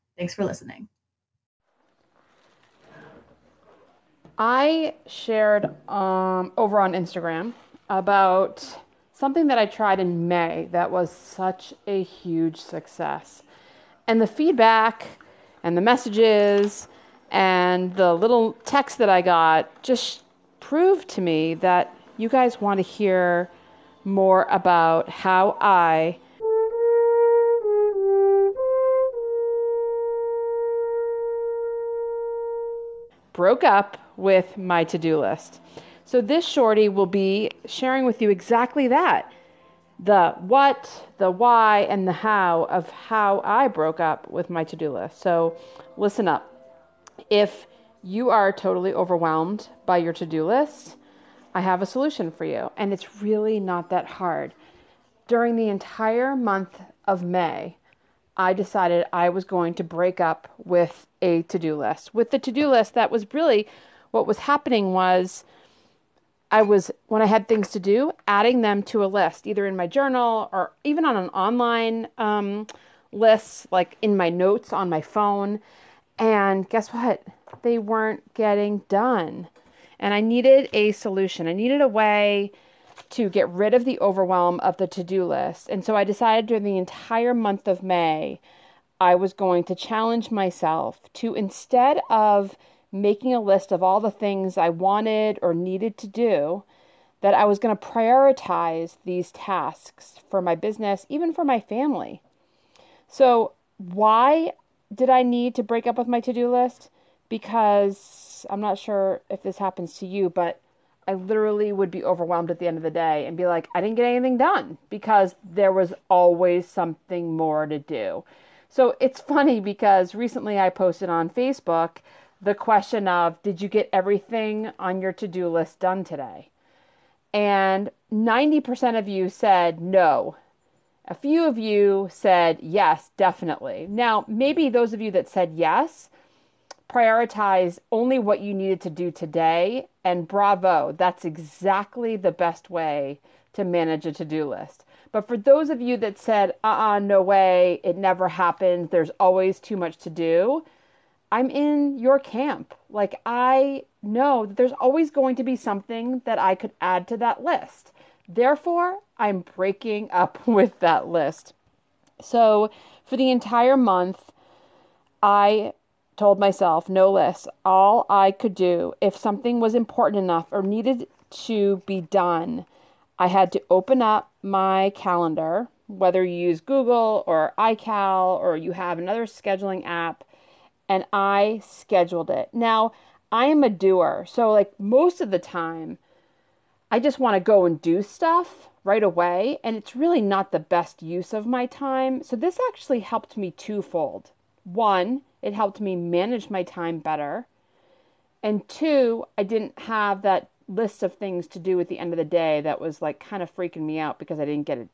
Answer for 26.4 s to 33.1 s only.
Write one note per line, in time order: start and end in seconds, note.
26.40 26.70 A4
26.70 27.61 A#4
27.61 27.92 G#4
27.92 28.53 G4
28.55 29.12 C5
29.12 33.10 A#4